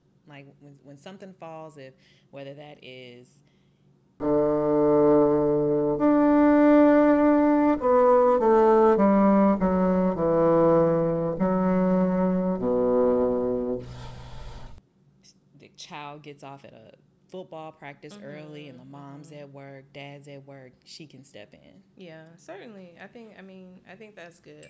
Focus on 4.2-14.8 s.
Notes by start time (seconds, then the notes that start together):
4.20 D3
5.98 D4
7.80 B3
8.39 A3
8.96 G3
9.59 F#3
10.15 E3
11.39 F#3
12.58 B2